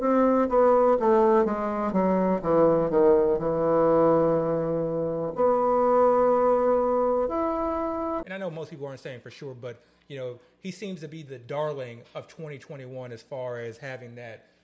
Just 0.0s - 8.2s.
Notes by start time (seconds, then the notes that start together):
0.00 C4
0.48 B3
0.99 A3
1.44 G#3
1.92 F#3
2.42 E3
2.90 D#3
3.38 E3
5.35 B3
7.28 E4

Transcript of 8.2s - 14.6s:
And I know most people aren't saying for sure, but you know, he seems to be the darling of 2021 as far as having that